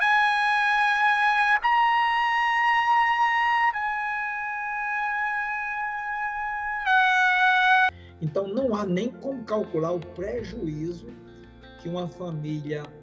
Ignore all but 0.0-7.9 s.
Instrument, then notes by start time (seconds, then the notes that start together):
trumpet
0.00 G#5
1.63 A#5
3.73 G#5
6.86 F#5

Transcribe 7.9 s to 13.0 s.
Então não há nem como calcular o prejuízo que uma família